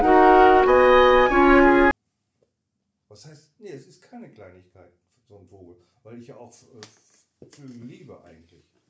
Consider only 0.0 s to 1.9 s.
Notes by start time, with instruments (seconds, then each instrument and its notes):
0.00 bassoon D#4, clarinet F#4, oboe A#4, flute F#5
0.65 bassoon B3, oboe D#5, flute G#5
1.29 bassoon C#4, clarinet F4, oboe C#5
1.63 oboe G#4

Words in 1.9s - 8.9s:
Was heißt, nee, es ist keine Kleinigkeit, so ein Vogel, weil ich ja auch äh, Vögel liebe eigentlich.